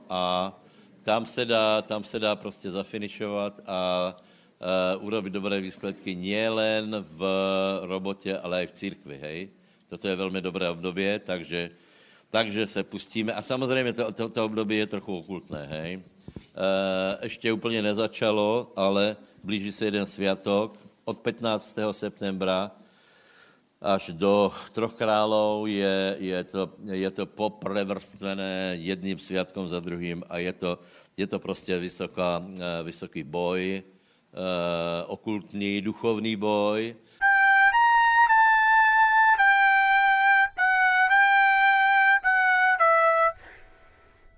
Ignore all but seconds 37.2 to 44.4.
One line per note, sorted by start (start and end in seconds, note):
37.20 37.72 G5
37.72 38.28 A#5
38.28 39.37 A5
39.37 40.50 G5
40.57 41.09 F#5
41.09 42.21 G5
42.22 42.78 F#5
42.78 43.35 E5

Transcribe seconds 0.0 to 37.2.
A tam se dá, tam se dá prostě zafinišovat a uh, urobit dobré výsledky nielen v robotě, ale i v církvi, hej. Toto je velmi dobré období, takže, takže se pustíme. A samozřejmě to, to, to období je trochu okultné, hej. Uh, ještě úplně nezačalo, ale blíží se jeden světok. Od 15. septembra až do troch králov je, je, to, je to poprevrstvené jedním světkom za druhým a je to, je to prostě vysoká, eh, vysoký boj, uh, okultní, duchovní boj.